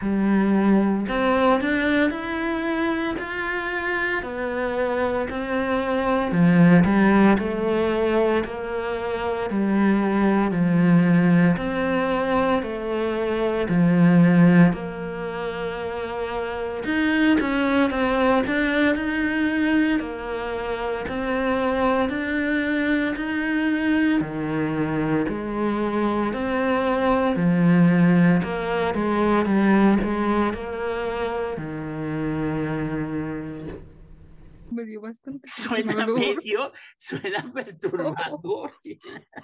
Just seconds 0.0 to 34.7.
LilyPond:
\new Staff \with { instrumentName = "cello" } { \time 4/4 \tempo 4 = 57 g4 c'8 d'8 e'4 f'4 | b4 c'4 f8 g8 a4 | ais4 g4 f4 c'4 | a4 f4 ais2 |
dis'8 cis'8 c'8 d'8 dis'4 ais4 | c'4 d'4 dis'4 dis4 | gis4 c'4 f4 ais8 gis8 | g8 gis8 ais4 dis2 | }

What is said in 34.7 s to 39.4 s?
Medio bastante. Suena medio, suena perturbador.